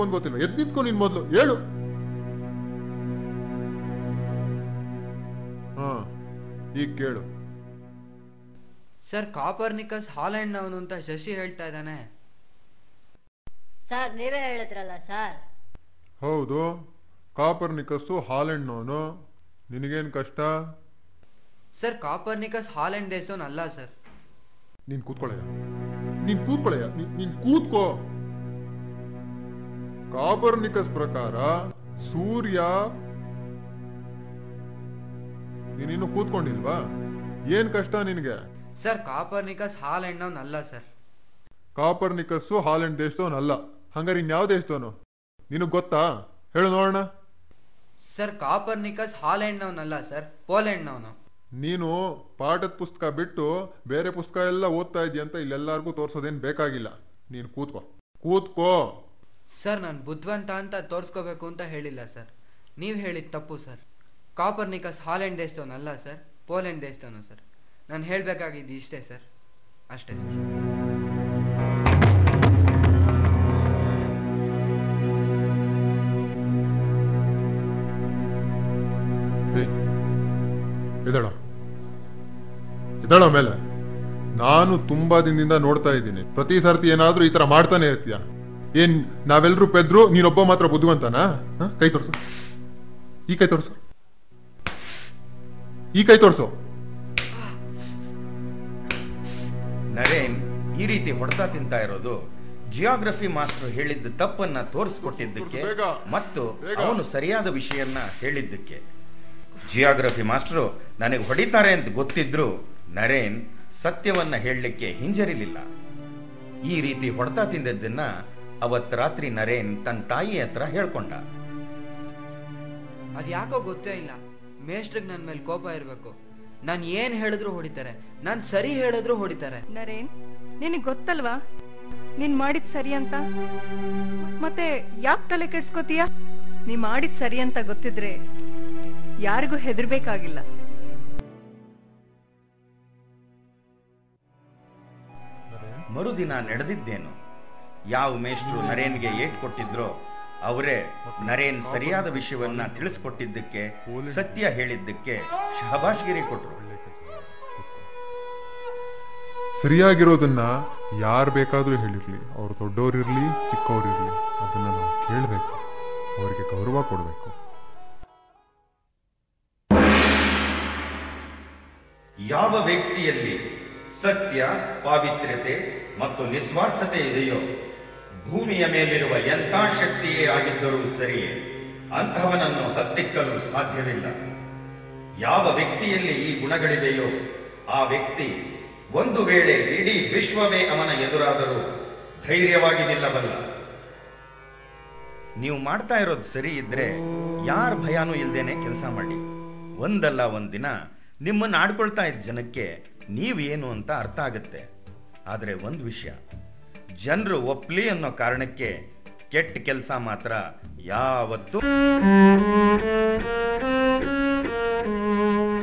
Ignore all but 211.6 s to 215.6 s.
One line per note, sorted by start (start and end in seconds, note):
211.61 212.01 C#4
212.01 212.39 G3
212.39 212.79 G#3
212.80 213.20 A3
213.21 213.61 A#3
213.61 214.01 C4
214.03 214.44 C#4
214.46 214.84 A#3
214.84 215.62 G#3